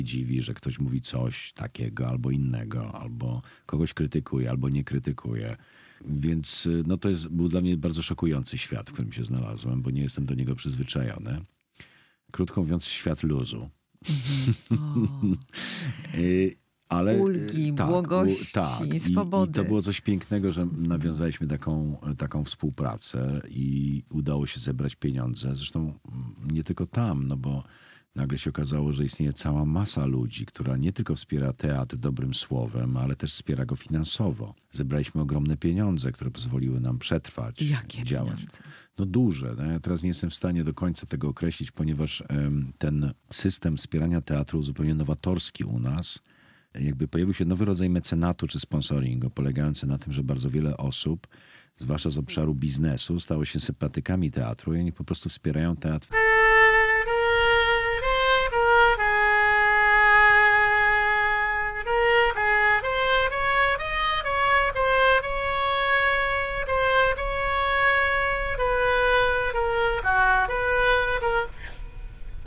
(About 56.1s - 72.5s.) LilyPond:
\new Staff \with { instrumentName = "oboe" } { \time 4/4 \tempo 4 = 125 a'2 ais'2 | c''4 ais'4 gis'2~ | gis'1 | ais'4 gis'4 c''4 cis''4 |
dis''4 cis''4 c''4 cis''4~ | cis''2 c''4 cis''4~ | cis''2 b'2 | ais'4 fis'4 b'4. ais'8 | }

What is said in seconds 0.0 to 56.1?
dziwi, że ktoś mówi coś takiego albo innego, albo kogoś krytykuje, albo nie krytykuje. Więc y, no to jest, był dla mnie bardzo szokujący świat, w którym się znalazłem, bo nie jestem do niego przyzwyczajony. Krótko mówiąc, świat luzu. Y, Ale, Ulgi, y, tak, błogości, tak. I, swobody. I to było coś pięknego, że nawiązaliśmy taką, taką współpracę i udało się zebrać pieniądze. Zresztą mm, nie tylko tam, no bo nagle się okazało, że istnieje cała masa ludzi, która nie tylko wspiera teatr dobrym słowem, ale też wspiera go finansowo. Zebraliśmy ogromne pieniądze, które pozwoliły nam przetrwać, Jakie działać. pieniądze? No duże. No ja teraz nie jestem w stanie do końca tego określić, ponieważ em, ten system wspierania teatru zupełnie nowatorski u nas, jakby pojawił się nowy rodzaj mecenatu czy sponsoringu, polegający na tym, że bardzo wiele osób, zwłaszcza z obszaru biznesu, stało się sympatykami teatru i oni po prostu wspierają teatr w